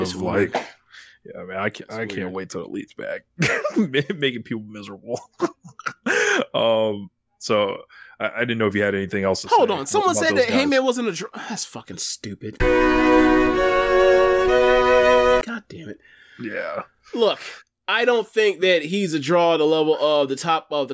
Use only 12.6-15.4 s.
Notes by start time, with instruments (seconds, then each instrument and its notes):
12.60 cello B3 D#4, violin F#4 B4
13.54 cello A#3 F#4, violin C#5
14.46 cello B3, violin B4 D#5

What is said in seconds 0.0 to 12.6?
It's of weird. like, yeah, man, I can't, I can't weird. wait till it leads back, making people miserable. um, so I, I didn't know if you had anything else. to Hold on. Someone said that guys. Heyman wasn't a dr- That's fucking stupid.